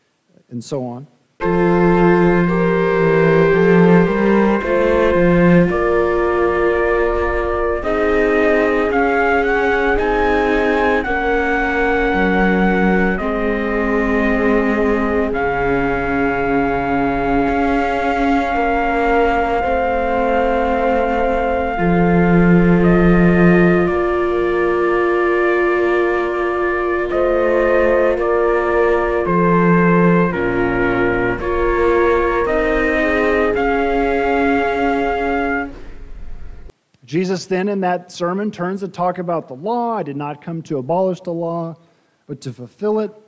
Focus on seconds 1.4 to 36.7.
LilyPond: <<
  \new Staff \with { instrumentName = "trumpet" } { \time 4/4 \tempo 4 = 56 c''1 | d''2 dis''4 f''8 fis''8 | gis''4 fis''2 dis''4~ | dis''4 f''2.~ |
f''1 | dis''4 d''2. | dis''4 d''4 c''4 ais'4 | cis''4 dis''4 f''2 | }
  \new Staff \with { instrumentName = "horn" } { \time 4/4 a'4 ais'4 a'8 ais'8 c''4 | ais'2 gis'2~ | gis'4 ais'2 gis'4~ | gis'1 |
ais'4 c''2 a'4~ | a'4 ais'2. | c''4 ais'4 a'4 f'4 | ais'4. gis'2~ gis'8 | }
  \new Staff \with { instrumentName = "viola" } { \time 4/4 f'4 g'2 f'4~ | f'2 dis'4 cis'4 | dis'4 cis'2 c'4~ | c'4 cis'2.~ |
cis'4 c'2 f'4~ | f'1~ | f'2. cis'4 | f'4 dis'4 cis'2 | }
  \new Staff \with { instrumentName = "cello" } { \time 4/4 f4. e8 f8 g8 a8 f8 | ais2 c'4 cis'4 | c'4 ais4 fis4 gis4~ | gis4 cis2 cis'4 |
ais4 a2 f4~ | f4 ais2. | a4 ais4 f4 ais,4 | ais4 c'4 cis'2 | }
>>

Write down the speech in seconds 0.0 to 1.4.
and so on.